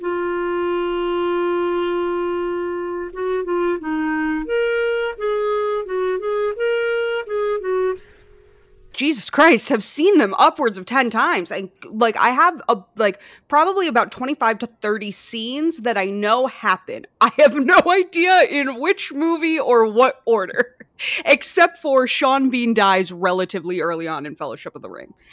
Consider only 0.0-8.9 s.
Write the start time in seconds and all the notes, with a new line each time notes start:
0.00 F4
3.12 F#4
3.44 F4
3.79 D#4
4.45 A#4
5.17 G#4
5.85 F#4
6.18 G#4
6.56 A#4
7.26 G#4
7.60 F#4